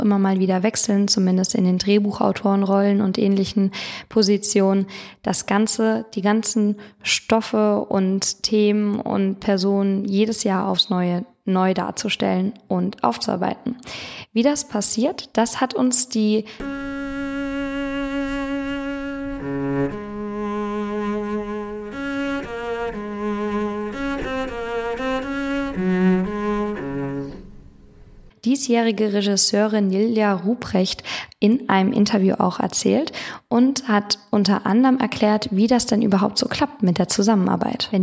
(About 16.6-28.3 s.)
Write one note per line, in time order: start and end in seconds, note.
16.60 19.40 C#4
19.40 19.90 C#3
19.90 21.92 G#3
21.92 22.43 C#4
22.44 22.93 A#3
22.93 23.92 G#3
23.92 24.18 C#4
24.25 24.48 C4
24.48 24.98 A#3
24.98 25.22 C4
25.22 25.73 C#4
25.76 26.24 F#3
26.24 26.75 G#3
26.79 27.30 C#3